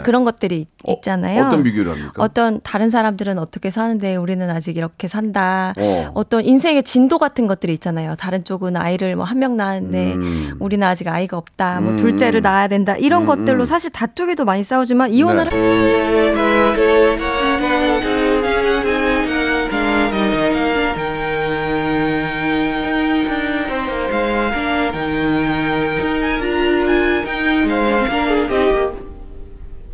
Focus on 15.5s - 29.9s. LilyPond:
<<
  \new Staff \with { instrumentName = "violin" } { \time 4/4 \tempo 4 = 143 cis''4. d''8 e''4 cis''4 | fis''2. f''8 fis''8 | gis''4 fis''4 f''4 dis''4 | f''4 g''2.~ |
g''1~ | g''8 f''2 g''4.~ | g''4. gis''8 ais''4 gis''4 | g''4 f''2 dis''4 | }
  \new Staff \with { instrumentName = "violin" } { \time 4/4 a'2 b'4 a'4 | cis''4 b'8 a'8 gis'2~ | gis'4 ais'2.~ | ais'1~ |
ais'2.~ ais'8 c''8~ | c''4. ais'2~ ais'8~ | ais'1~ | ais'4 c''4 ais'8 gis'8 g'4 | }
  \new Staff \with { instrumentName = "viola" } { \time 4/4 e'1~ | e'8 cis'8 d'4 dis'4 cis'4 | dis'2 d'4 dis'4~ | dis'8 d'8 dis'2.~ |
dis'1~ | dis'4. d'4 dis'4.~ | dis'2 f'2 | dis'4. d'16 c'16 d'4 dis'8 g'8 | }
  \new Staff \with { instrumentName = "cello" } { \time 4/4 a,4 a4 gis4 a4 | ais4 b4 c'4 cis'4 | c'4 ais4 gis4 g8 dis8 | ais4 dis2.~ |
dis4. dis'4 d'4 c'8 | ais8 gis4 ais4 dis4.~ | dis4 dis'4 d'2 | dis'4 gis4 ais4 c'8 ais8 | }
>>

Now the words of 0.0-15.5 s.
그런 것들이 어, 있잖아요. 어 떤 비교를 합니까? 어떤 다른 사람들은 어떻게 사는데 우리는 아직 이렇게 산다. 어. 어. 떤 인생의 진도 같은 것들이 있잖아요. 다른 쪽은 아이를 뭐 한 명 낳았는데 음. 우리는 아직 아이가 없다. 뭐 음. 둘째를 낳아야 된다. 이런 것들로 사실 다투기도 많이 싸우지만 이혼을 네.